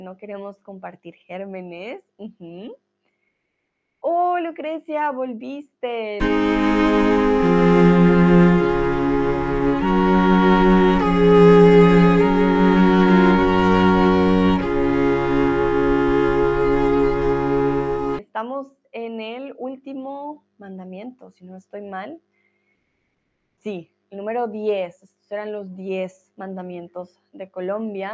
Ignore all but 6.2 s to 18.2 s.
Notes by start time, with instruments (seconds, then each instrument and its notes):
6.20 cello G#3, viola C4, violin D#4 G#4
7.42 cello F3, violin F4
8.60 cello C#3, viola C#4
9.81 cello F#3, violin F#4 A#4
11.00 cello F3, violin G#4
12.19 cello F#3, violin A#4
12.78 violin F#4
13.08 violin F4
13.37 cello F#2, violin F#4
14.59 cello C#3, violin F4 G#4